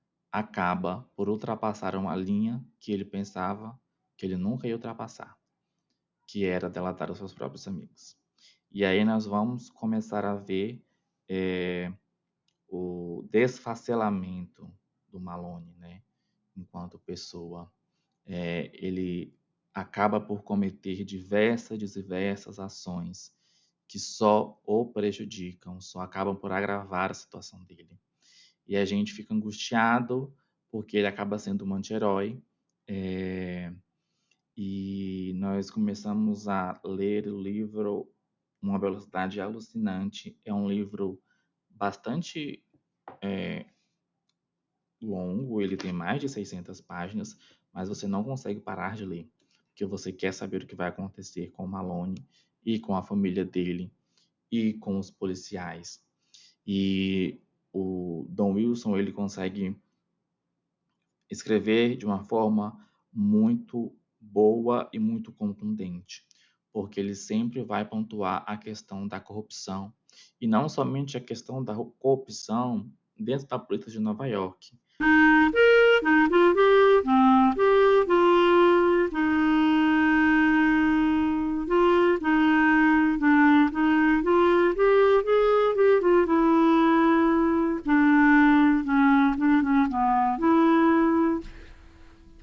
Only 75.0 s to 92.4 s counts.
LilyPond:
\new Staff \with { instrumentName = "clarinet" } { \time 4/4 \tempo 4 = 117 dis'4 ais'4 dis'8 f'8 g'4 | c'4 g'4 f'2 | dis'1~ | dis'4 f'4 dis'2 |
d'4 dis'4 f'4 g'4 | gis'4 g'8 f'8 e'2~ | e'4 d'2 cis'4 | d'8 cis'8 b4 e'2 | }